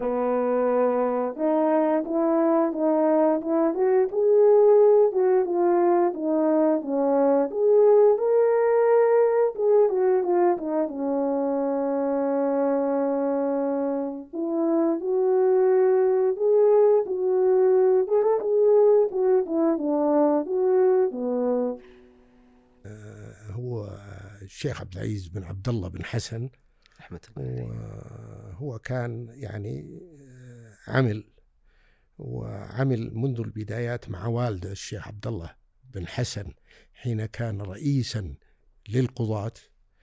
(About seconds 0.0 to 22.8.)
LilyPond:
\new Staff \with { instrumentName = "horn" } { \time 4/4 \tempo 4 = 88 b2 dis'4 e'4 | dis'4 e'8 fis'8 gis'4. fis'8 | f'4 dis'4 cis'4 gis'4 | ais'2 gis'8 fis'8 f'8 dis'8 |
cis'1~ | cis'4 e'4 fis'2 | gis'4 fis'4. gis'16 a'16 gis'4 | fis'8 e'8 d'4 fis'4 b4 | }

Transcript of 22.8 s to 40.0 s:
هو الشيخ عبد العزيز بن عبد الله بن حسن. رحمة الله وهو كان يعني عمل وعمل منذ البدايات مع والده الشيخ عبد الله بن حسن حين كان رئيسا للقضاة